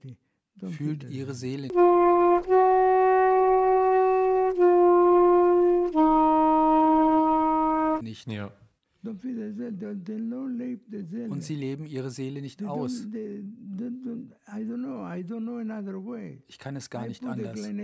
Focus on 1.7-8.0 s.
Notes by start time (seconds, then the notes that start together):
1.70 F4
2.44 F#4
4.53 F4
5.89 D#4